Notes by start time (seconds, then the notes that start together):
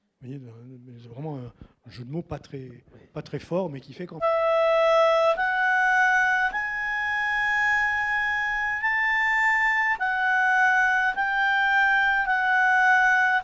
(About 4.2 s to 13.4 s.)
4.20 E5
5.36 F#5
6.51 G#5
8.82 A5
9.98 F#5
11.15 G5
12.26 F#5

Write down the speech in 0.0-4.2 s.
C'est vraiment un jeu de mots pas très, pas très fort, mais qui fait quand